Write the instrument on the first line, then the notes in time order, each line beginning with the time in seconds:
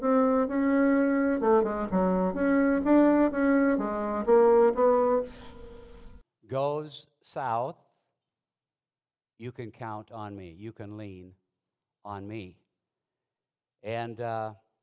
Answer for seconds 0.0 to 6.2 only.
bassoon
0.00 C4
0.47 C#4
1.40 A3
1.63 G#3
1.91 F#3
2.33 C#4
2.84 D4
3.31 C#4
3.77 G#3
4.25 A#3
4.74 B3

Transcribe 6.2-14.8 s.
goes south, you can count on me. You can lean on me. And uh,